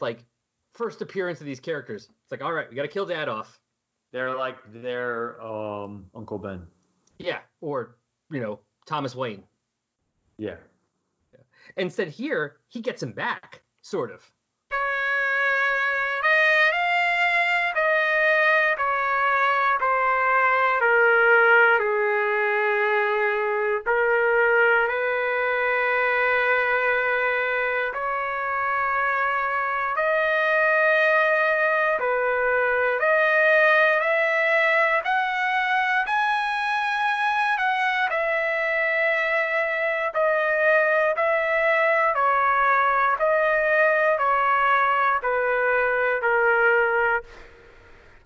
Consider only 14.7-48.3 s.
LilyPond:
\new Staff \with { instrumentName = "trumpet" } { \time 4/4 \tempo 4 = 59 cis''4. dis''8 f''4 dis''4 | cis''4 c''4 ais'4 gis'4~ | gis'4 ais'4 b'2~ | b'4 cis''2 dis''4~ |
dis''4 b'4 dis''4 e''4 | fis''4 gis''4. fis''8 e''4~ | e''4 dis''4 e''4 cis''4 | dis''4 cis''4 b'4 ais'4 | }